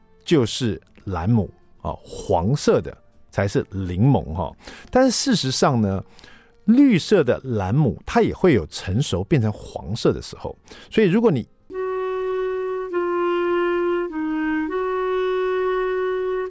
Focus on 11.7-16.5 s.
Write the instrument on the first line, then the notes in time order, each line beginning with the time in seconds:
clarinet
11.70 F#4
12.91 F4
14.09 D#4
14.68 F#4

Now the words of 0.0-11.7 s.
就是兰姆啊，黄色的才是柠檬哈。但是事实上呢，绿色的兰姆它也会有成熟变成黄色的时候，所以如果你